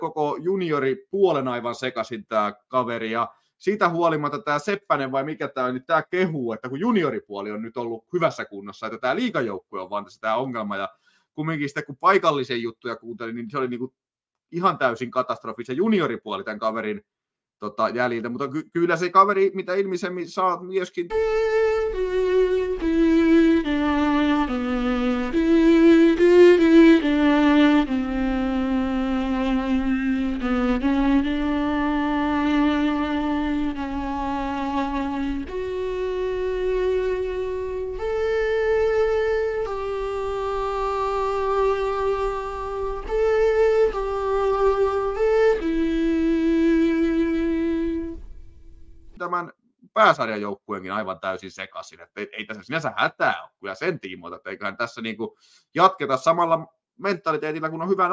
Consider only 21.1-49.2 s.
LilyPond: \new Staff \with { instrumentName = "viola" } { \time 4/4 \tempo 4 = 71 a'4 fis'4 e'4 d'4 | b4 e'4 f'8 e'8 d'4 | c'2. b8 cis'8 | d'2. cis'4~ |
cis'4 fis'2. | a'2 g'2~ | g'2 a'4 g'4~ | g'8 a'8 e'2. | }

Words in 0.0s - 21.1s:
koko juniori puolen aivan sekaisin tämä kaveri, ja siitä huolimatta tämä Seppänen vai mikä tämä on, niin tämä kehuu, että kun junioripuoli on nyt ollut hyvässä kunnossa, että tämä liikajoukkue on vaan tässä tämä ongelma, ja kumminkin sitten kun paikallisen juttuja kuuntelin, niin se oli niinku ihan täysin katastrofi se junioripuoli tämän kaverin tota, jäljiltä, mutta ky- kyllä se kaveri, mitä ilmisemmin saa myöskin